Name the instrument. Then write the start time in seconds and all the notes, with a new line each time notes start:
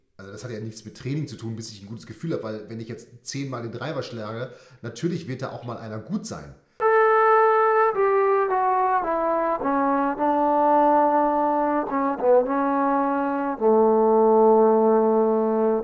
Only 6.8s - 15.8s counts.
trombone
6.80 A4
7.94 G4
8.49 F#4
9.03 E4
9.62 C#4
10.17 D4
11.89 C#4
12.19 B3
12.45 C#4
13.58 A3